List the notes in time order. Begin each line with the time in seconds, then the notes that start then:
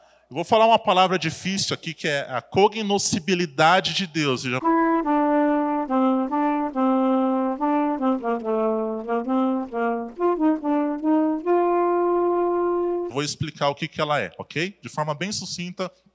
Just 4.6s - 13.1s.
4.62 E4
5.03 D4
5.87 C4
6.28 D4
6.72 C4
7.57 D4
7.98 C4
8.20 A#3
8.41 A3
9.05 A#3
9.25 C4
9.69 A#3
10.16 F4
10.36 D#4
10.59 D4
10.99 D#4
11.41 F4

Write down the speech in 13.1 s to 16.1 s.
vou explicar o que, que ela é, ok? De forma bem sucinta.